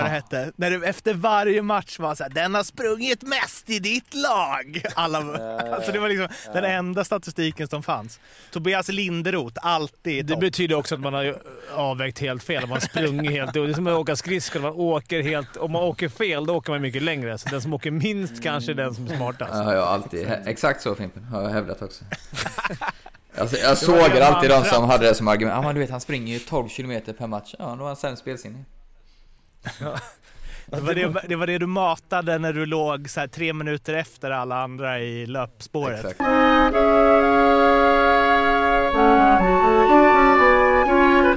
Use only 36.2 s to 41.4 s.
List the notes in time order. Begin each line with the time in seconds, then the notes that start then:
36.20 C4 D#4 D#5 G#5
36.69 C#4 G#4 C#5 E5
37.21 F5
38.92 A3 C#4 F#5
39.16 G#3
39.38 F#3 F#4 A5
39.61 A3
39.88 D4 D5
40.12 C#4
40.37 B3 G#5
40.84 C#4 F4 C#5
41.23 B4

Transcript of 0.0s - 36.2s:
det hette. När det efter varje match var såhär, den har sprungit mest i ditt lag. Alla, alltså det var liksom den enda statistiken som fanns. Tobias Linderoth, alltid Det topp. betyder också att man har avvägt helt fel. Man sprungit helt... Det är som att åka skridskor. Man åker helt... Om man åker fel, då åker man mycket längre. Så den som åker minst kanske är den som är smartast. Ja, har alltid, exakt så Fimpen, har jag hävdat också. Alltså, jag sågar alltid de som hade det som argument. Ja men du vet han springer ju 12 km per match. Ja, då har han sämst spelsinne. Det var det, det var det du matade när du låg så här tre minuter efter alla andra i löpspåret Exakt.